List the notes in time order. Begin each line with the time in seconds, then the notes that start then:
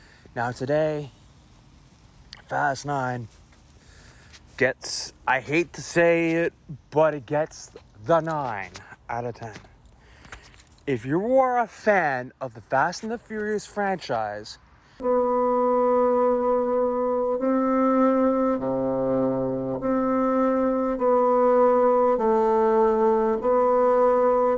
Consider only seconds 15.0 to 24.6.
15.00 B3
17.38 C4
18.58 C3
19.80 C4
20.98 B3
22.17 A3
23.41 B3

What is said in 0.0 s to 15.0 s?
Now, today, Fast 9 gets, I hate to say it, but it gets the 9 out of 10. If you are a fan of the Fast and the Furious franchise